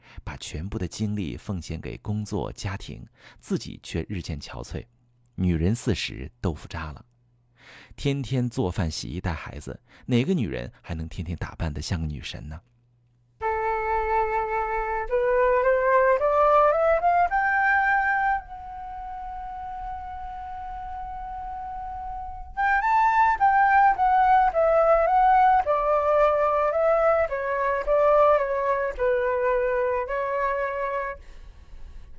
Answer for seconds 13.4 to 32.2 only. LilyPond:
\new Staff \with { instrumentName = "flute" } { \time 4/4 \tempo 4 = 108 a'2. b'4 | c''4 d''4 e''8 f''8 g''4~ | g''4 fis''2.~ | fis''1~ |
fis''8 g''8 a''4 g''4 fis''4 | e''4 fis''4 d''2 | e''4 cis''4 d''4 cis''4 | b'2 cis''2 | }